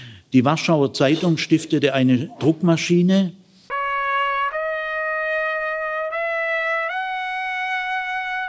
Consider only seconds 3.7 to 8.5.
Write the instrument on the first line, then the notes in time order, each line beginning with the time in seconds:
trumpet
3.70 C#5
4.51 D#5
6.11 E5
6.89 F#5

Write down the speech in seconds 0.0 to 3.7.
Die Warschauer Zeitung stiftete eine Druckmaschine